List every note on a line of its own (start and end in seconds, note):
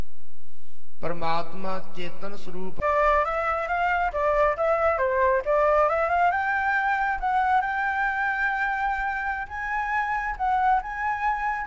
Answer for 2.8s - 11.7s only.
2.80 3.24 D5
3.24 3.67 E5
3.67 4.11 F5
4.12 4.56 D5
4.56 4.98 E5
4.98 5.42 C5
5.45 5.89 D5
5.89 6.09 E5
6.09 6.31 F5
6.31 7.18 G5
7.20 7.61 F#5
7.61 9.47 G5
9.47 10.35 G#5
10.37 10.80 F#5
10.82 11.67 G#5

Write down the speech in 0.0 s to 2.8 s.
ਪਰਮਾਤਮਾ ਚੇਤਨ ਸਰੂਪ